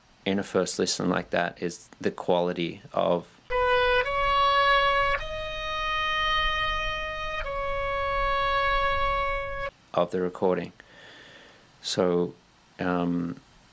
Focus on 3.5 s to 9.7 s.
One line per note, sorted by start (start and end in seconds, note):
3.50 4.04 B4
4.04 5.17 C#5
5.19 7.44 D#5
7.44 9.69 C#5